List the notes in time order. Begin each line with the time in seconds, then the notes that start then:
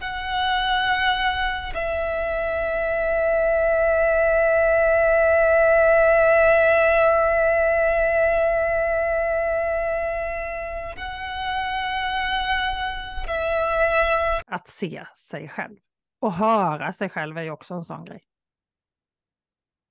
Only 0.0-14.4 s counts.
0.00 F#5
1.74 E5
10.96 F#5
13.27 E5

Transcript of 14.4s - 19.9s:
att se sig själv. Och höra sig själv är ju också en sån grej.